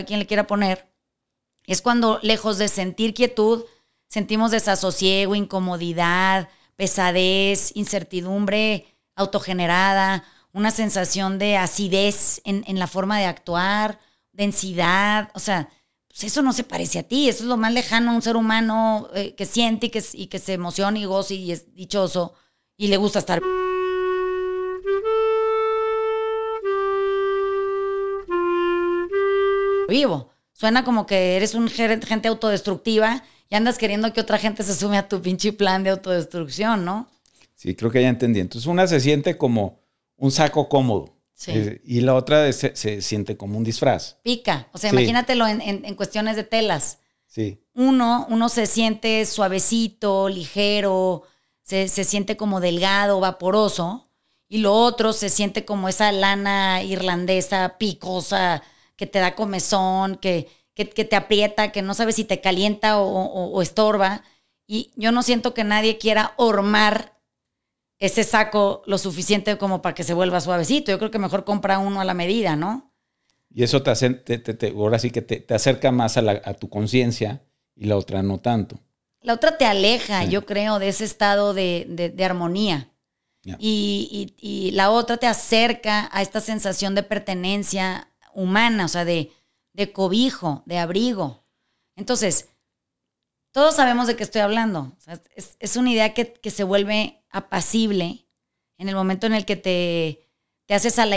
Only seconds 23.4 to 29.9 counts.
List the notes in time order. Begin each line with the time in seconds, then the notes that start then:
23.40 F#4
24.83 G4
25.01 A4
26.62 G4
28.28 F4
29.09 G4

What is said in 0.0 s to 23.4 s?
quien le quiera poner, es cuando lejos de sentir quietud, sentimos desasosiego, incomodidad, pesadez, incertidumbre autogenerada, una sensación de acidez en, la forma de actuar, densidad, o sea, pues eso no se parece a ti, eso es lo más lejano a un ser humano eh, que siente y que, y que se emociona y goza y es dichoso y le gusta estar